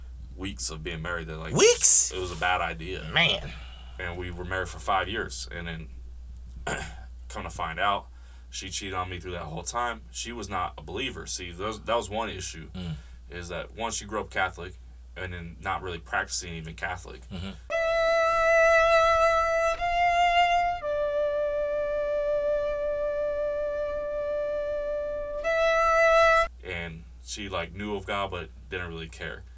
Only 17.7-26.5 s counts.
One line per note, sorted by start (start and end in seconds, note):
17.70 19.77 E5
19.78 20.81 F5
20.81 25.44 D5
25.44 26.47 E5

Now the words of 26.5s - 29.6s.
and she like knew of God but didn't really care.